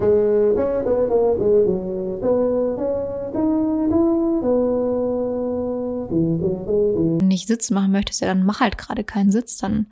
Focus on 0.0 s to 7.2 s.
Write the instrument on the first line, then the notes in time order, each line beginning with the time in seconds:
tuba
0.00 G#3
0.56 C#4
0.85 B3
1.09 A#3
1.39 G#3
1.65 F#3
2.21 B3
2.77 C#4
3.34 D#4
3.90 E4
4.42 B3
6.11 E3
6.41 F#3
6.66 G#3
6.94 E3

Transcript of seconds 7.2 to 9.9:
nicht Sitz machen möchtest, ja dann mach halt gerade keinen Sitz, dann,